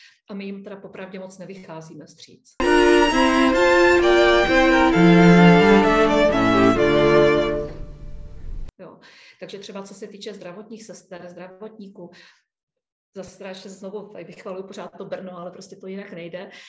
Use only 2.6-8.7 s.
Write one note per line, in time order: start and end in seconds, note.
2.60 3.10 D4
2.60 3.06 F4
2.60 3.09 A#4
2.60 3.52 A#5
3.10 3.54 C4
3.10 3.53 E4
3.10 4.01 C5
3.53 3.99 F4
3.53 4.45 F4
3.53 4.00 A5
3.99 4.44 A#3
3.99 4.47 D5
3.99 4.92 G5
4.46 4.93 C4
4.46 5.36 E4
4.46 4.70 C5
4.71 4.91 A#4
4.91 5.60 F3
4.91 6.51 A4
4.91 5.83 F5
5.36 6.28 D4
5.60 5.83 G3
5.83 6.30 A3
5.83 6.06 E5
6.08 6.31 D5
6.30 6.75 A2
6.30 6.75 C#4
6.30 6.77 E5
6.51 6.74 G4
6.74 7.66 D3
6.74 7.66 A3
6.74 7.65 F4
6.74 7.69 D5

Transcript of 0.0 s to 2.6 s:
A my jim teda popravdě moc nevycházíme stříc.